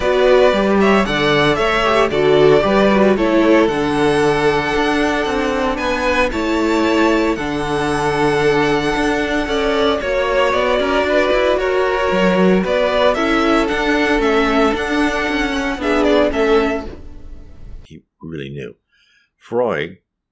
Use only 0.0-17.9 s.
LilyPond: <<
  \new Staff \with { instrumentName = "violin" } { \time 4/4 \tempo 4 = 114 d''4. e''8 fis''4 e''4 | d''2 cis''4 fis''4~ | fis''2. gis''4 | a''2 fis''2~ |
fis''2. cis''4 | d''2 cis''2 | d''4 e''4 fis''4 e''4 | fis''2 e''8 d''8 e''4 | }
  \new Staff \with { instrumentName = "violin" } { \time 4/4 b'4. cis''8 d''4 cis''4 | a'4 b'4 a'2~ | a'2. b'4 | cis''2 a'2~ |
a'2 d''4 cis''4~ | cis''8 ais'8 b'4 ais'2 | b'4 a'2.~ | a'2 gis'4 a'4 | }
  \new Staff \with { instrumentName = "viola" } { \time 4/4 fis'4 g'4 a'4. g'8 | fis'4 g'8 fis'8 e'4 d'4~ | d'1 | e'2 d'2~ |
d'2 a'4 fis'4~ | fis'1~ | fis'4 e'4 d'4 cis'4 | d'4. cis'8 d'4 cis'4 | }
  \new Staff \with { instrumentName = "cello" } { \time 4/4 b4 g4 d4 a4 | d4 g4 a4 d4~ | d4 d'4 c'4 b4 | a2 d2~ |
d4 d'4 cis'4 ais4 | b8 cis'8 d'8 e'8 fis'4 fis4 | b4 cis'4 d'4 a4 | d'4 cis'4 b4 a4 | }
>>